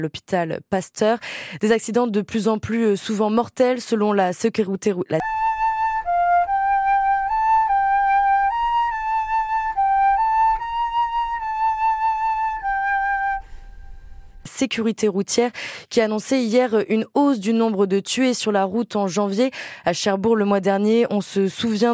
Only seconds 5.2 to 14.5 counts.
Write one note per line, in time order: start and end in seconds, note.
5.20 6.02 A5
6.04 6.45 F5
6.46 7.28 G5
7.28 7.68 A5
7.68 8.50 G5
8.50 8.91 A#5
8.91 9.73 A5
9.75 10.16 G5
10.16 10.57 A5
10.58 11.39 A#5
11.39 12.61 A5
12.61 13.43 G5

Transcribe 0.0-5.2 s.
l'hôpital Pasteur. Des accidents de plus en plus euh, souvent mortels selon la la